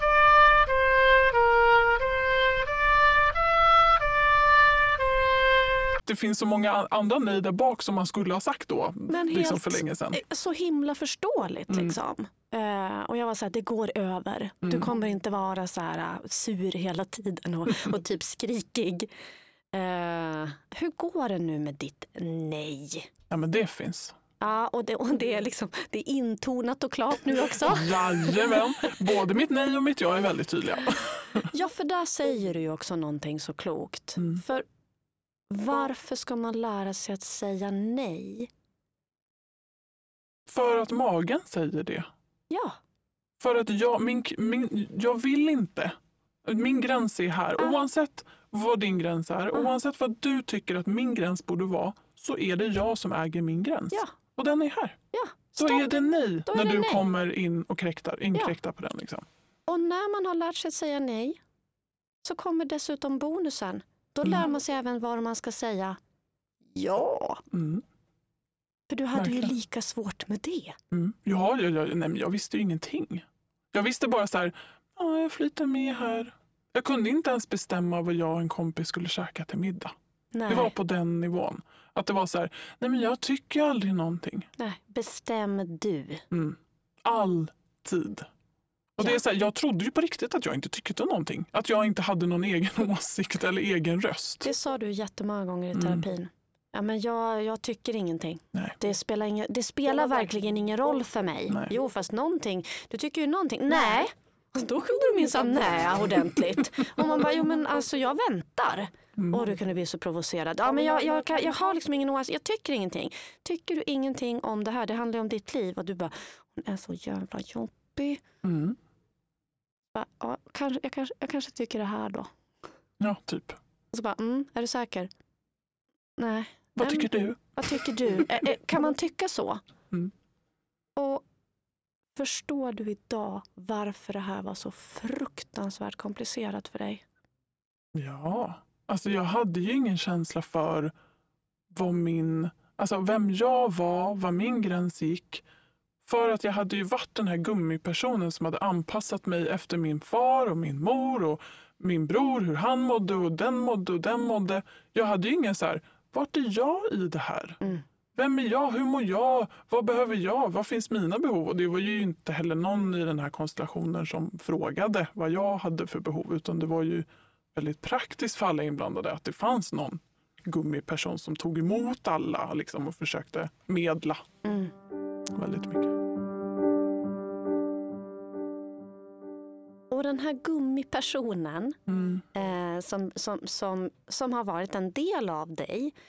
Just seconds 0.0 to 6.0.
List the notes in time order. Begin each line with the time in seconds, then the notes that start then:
0.00 D5
0.67 C5
1.32 A#4
1.99 C5
2.65 D5
3.34 E5
4.00 D5
4.98 C5